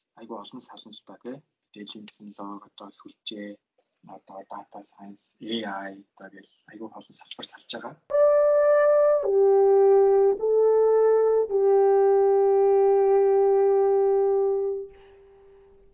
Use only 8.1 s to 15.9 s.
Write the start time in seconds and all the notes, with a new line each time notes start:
8.10 D5
9.23 G4
10.39 A4
11.49 G4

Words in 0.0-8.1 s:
айгүй олон саламжтай тий. Мэдээллийн технологи одоо сүлжээ одоо data science, AI гэл айгүй олон салбар салж байгаа.